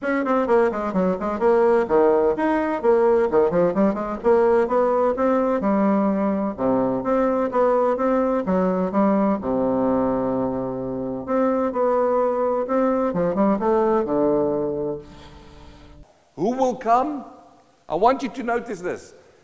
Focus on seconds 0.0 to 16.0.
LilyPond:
\new Staff \with { instrumentName = "bassoon" } { \time 4/4 \tempo 4 = 128 cis'8 c'8 ais8 gis8 fis8 gis8 ais4 | dis4 dis'4 ais4 dis8 f8 | g8 gis8 ais4 b4 c'4 | g2 c4 c'4 |
b4 c'4 fis4 g4 | c1 | c'4 b2 c'4 | f8 g8 a4 d2 | }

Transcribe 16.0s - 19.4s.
who will come? I want you to notice this.